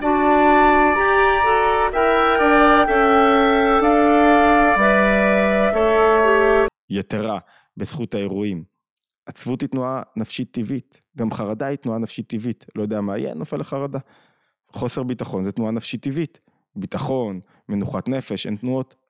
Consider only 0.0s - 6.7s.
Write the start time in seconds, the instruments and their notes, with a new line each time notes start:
0.00 bassoon D4, clarinet F#4, oboe D5, flute A5
0.94 clarinet G4, bassoon G4, flute A#5
1.42 bassoon F#4, clarinet A4
1.91 bassoon E4, clarinet A#4, oboe E5, flute G5
2.38 bassoon D4, oboe D5
2.86 bassoon C#4, clarinet A4, oboe E5
3.80 bassoon D4, oboe D5, flute F5
4.75 bassoon G3, clarinet B4, flute E5
5.72 bassoon A3, clarinet A4, oboe C#5
6.23 clarinet G4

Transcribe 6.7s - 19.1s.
יתרה, בזכות האירועים. עצבות היא תנועה נפשית טבעית, גם חרדה היא תנועה נפשית טבעית, לא יודע מה יהיה, נופל לחרדה. חוסר ביטחון זה תנועה נפשית טבעית. ביטחון, מנוחת נפש, הן תנועות